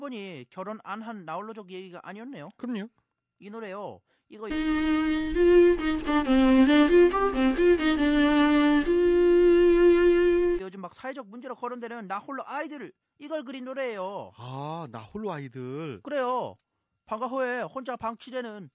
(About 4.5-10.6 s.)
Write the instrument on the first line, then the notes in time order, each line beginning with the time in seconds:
viola
4.50 D#4
5.34 F4
5.78 D#4
6.06 D4
6.25 C4
6.66 D4
6.88 F4
7.11 G4
7.33 C4
7.57 F4
7.78 D#4
7.97 D4
8.85 F4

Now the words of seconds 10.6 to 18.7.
요즘 막 사회적 문제로 거론되는 나 홀로 아이들 이걸 그린 노래예요. 아, 나 홀로 아이들. 그래요. 방과 후에 혼자 방치되는